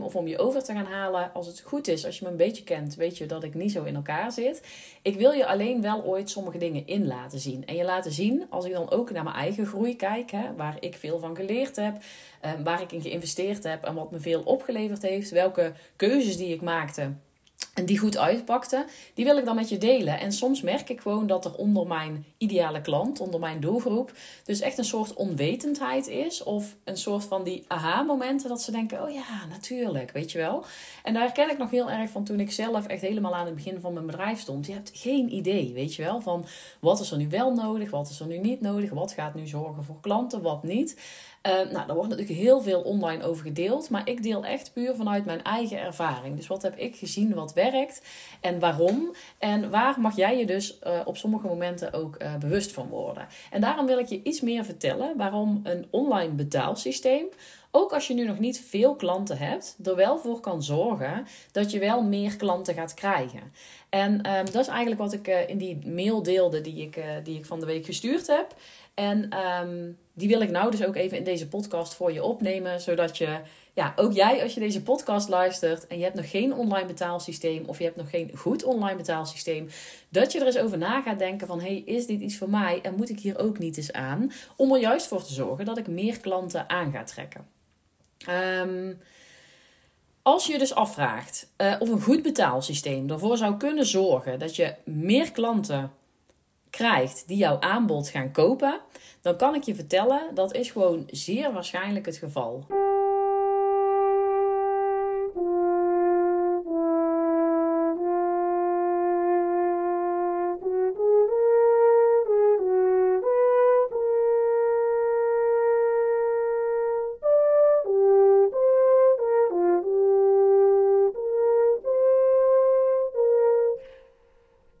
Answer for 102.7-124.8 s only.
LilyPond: \new Staff \with { instrumentName = "horn" } { \time 4/4 \tempo 4 = 91 g'1 | f'2 e'2 | f'1 | fis'8 gis'8 ais'4. gis'8 fis'4 |
b'4 ais'2.~ | ais'2 d''4 g'4 | c''4 ais'8 f'8 g'2 | ais'4 c''2 ais'4 | }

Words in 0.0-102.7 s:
of om je over te gaan halen. Als het goed is, als je me een beetje kent, weet je dat ik niet zo in elkaar zit. Ik wil je alleen wel ooit sommige dingen in laten zien. En je laten zien, als ik dan ook naar mijn eigen groei kijk, hè, waar ik veel van geleerd heb, um, waar ik in geïnvesteerd heb en wat me veel opgeleverd heeft, welke keuzes die ik maakte en die goed uitpakte, die wil ik dan met je delen. En soms merk ik gewoon dat er onder mijn ideale klant, onder mijn doelgroep, dus echt een soort onwetendheid is. Of een soort van die aha-momenten dat ze denken: oh ja, natuurlijk, weet je wel. En daar herken ik nog heel erg van toen ik zelf echt helemaal aan het begin van mijn bedrijf stond. Je hebt geen idee, weet je wel, van wat is er nu wel nodig, wat is er nu niet nodig, wat gaat nu zorgen voor klanten, wat niet. Uh, nou, daar wordt natuurlijk heel veel online over gedeeld, maar ik deel echt puur vanuit mijn eigen ervaring. Dus wat heb ik gezien wat werkt en waarom? En waar mag jij je dus uh, op sommige momenten ook uh, bewust van worden? En daarom wil ik je iets meer vertellen waarom een online betaalsysteem, ook als je nu nog niet veel klanten hebt, er wel voor kan zorgen dat je wel meer klanten gaat krijgen. En dat is eigenlijk wat ik in die mail deelde die ik, die ik van de week gestuurd heb. En um, die wil ik nou dus ook even in deze podcast voor je opnemen. Zodat je, ja, ook jij als je deze podcast luistert en je hebt nog geen online betaalsysteem of je hebt nog geen goed online betaalsysteem. Dat je er eens over na gaat denken van, hey, is dit iets voor mij en moet ik hier ook niet eens aan? Om er juist voor te zorgen dat ik meer klanten aan ga trekken. Um, als je je dus afvraagt uh, of een goed betaalsysteem ervoor zou kunnen zorgen dat je meer klanten krijgt die jouw aanbod gaan kopen, dan kan ik je vertellen dat is gewoon zeer waarschijnlijk het geval.